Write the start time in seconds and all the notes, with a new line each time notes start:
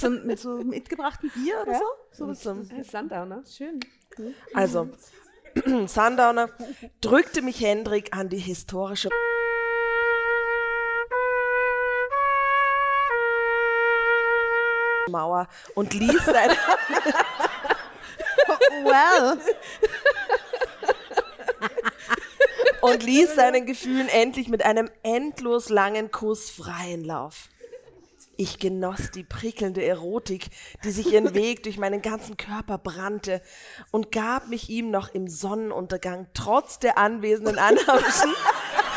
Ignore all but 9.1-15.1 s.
9.10 A#4
11.10 B4
12.10 C#5
13.09 A#4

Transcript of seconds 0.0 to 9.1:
so, mit so mitgebrachtem Bier oder so? so was, Zum- Sundowner. schön. Also, Sundowner drückte mich Hendrik an die historische